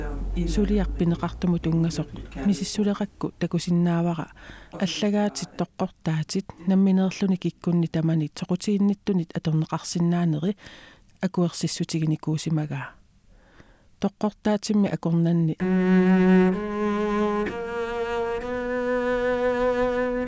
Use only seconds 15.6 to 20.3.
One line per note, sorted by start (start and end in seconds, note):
15.60 16.52 F#3
16.52 17.46 G#3
17.48 18.41 A#3
18.41 20.27 B3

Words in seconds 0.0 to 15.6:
det om... Suliarpineqartumu tungasoq misissuleqakku takusinnaavara аллагаатит тоққортаатит намминеерлуни киккунни тамани тоқутиинниттунит аторнеқарсинаанери акуерсиссутигини куусимагаа тоққортаатимми акорнанни